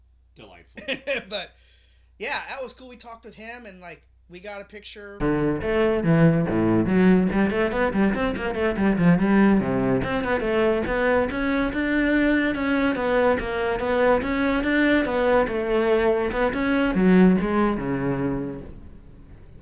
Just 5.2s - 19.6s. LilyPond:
\new Staff \with { instrumentName = "cello" } { \time 4/4 \tempo 4 = 143 d4 a4 e4 a,4 | fis4 g8 a8 b8 g8 c'8 ais8 | a8 g8 f8 g4 c4 c'8 | b8 a4 b4 cis'4 d'8~ |
d'4. cis'4 b4 ais8~ | ais8 b4 cis'4 d'4 b8~ | b8 a2 b8 cis'4 | fis4 gis4 cis2 | }